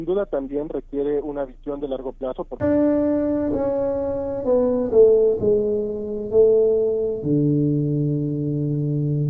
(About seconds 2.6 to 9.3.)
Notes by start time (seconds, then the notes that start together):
2.60 D4
3.52 C#4
4.45 B3
4.91 A3
5.39 G#3
6.30 A3
7.22 D3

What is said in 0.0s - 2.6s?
duda también requiere una visión de largo plazo por